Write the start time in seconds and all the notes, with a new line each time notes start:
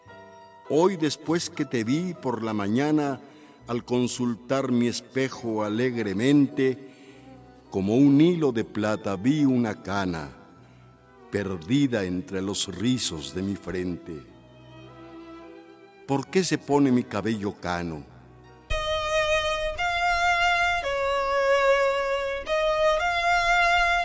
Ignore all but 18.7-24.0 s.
18.70 D#5
19.78 F5
20.83 C#5
22.46 D#5
22.99 F5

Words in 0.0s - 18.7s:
Hoy después que te vi por la mañana, al consultar mi espejo alegremente, como un hilo de plata vi una cana perdida entre los rizos de mi frente. ¿Por qué se pone mi cabello cano?